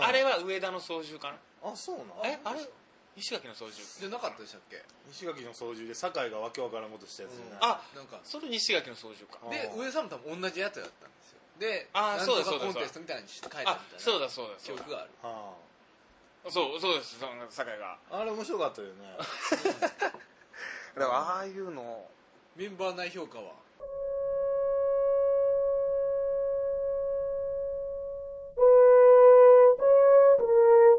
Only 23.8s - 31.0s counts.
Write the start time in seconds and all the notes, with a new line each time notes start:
23.80 C#5
28.57 B4
29.79 C#5
30.39 A#4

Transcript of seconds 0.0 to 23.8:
あれは上田の操縦かな？あそうなのえあれ？石垣の操縦？じゃなかったでしたっけ？西垣の操縦で酒井がわけわからんことしたやつじゃない。あなんか。それ西垣の操縦か。あで上さんも多分同じやつだったんですよ。であーなんそうだそうだとかコンテストみたいなのにして帰ったみたいあなそうだそうだ記そうだ。憶がある。はそうそうですその酒井が。ああれ面白かったよねだからああいうの。メンバー内評価は？